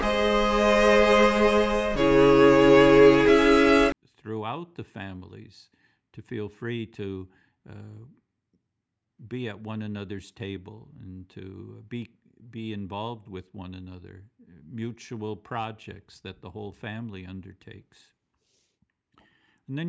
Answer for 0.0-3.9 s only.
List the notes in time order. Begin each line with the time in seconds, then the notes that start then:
0.00 G#3 G#4 C5 D#5
1.95 C#3 E4 G#4 C#5
3.26 C#4 E5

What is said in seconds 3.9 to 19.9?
throughout the families, to feel free to uh, be at one another's table and to be be involved with one another, mutual projects that the whole family undertakes. And then